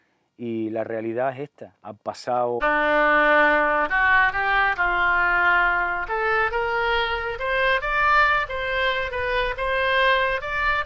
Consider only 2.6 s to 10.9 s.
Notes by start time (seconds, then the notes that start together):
2.60 D4
3.89 F#4
4.32 G4
4.76 F4
6.08 A4
6.51 A#4
7.39 C5
7.81 D5
8.49 C5
9.11 B4
9.57 C5
10.41 D5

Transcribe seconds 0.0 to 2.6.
y la realidad es esta. Ha pasado